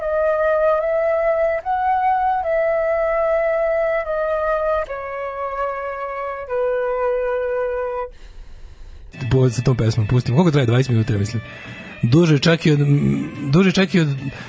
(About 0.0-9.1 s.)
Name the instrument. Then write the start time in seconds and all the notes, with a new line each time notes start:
flute
0.00 D#5
0.80 E5
1.63 F#5
2.43 E5
4.04 D#5
4.87 C#5
6.48 B4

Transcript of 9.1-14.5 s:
po, sa tom pesmom, pustimo. Koliko traje? 20 minuta, ja mislim duže čak i od duže čak i od